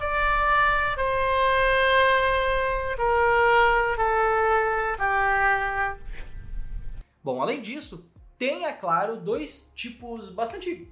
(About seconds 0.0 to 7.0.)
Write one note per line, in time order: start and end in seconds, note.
0.00 0.97 D5
0.97 2.97 C5
2.98 3.97 A#4
3.97 4.97 A4
4.99 5.99 G4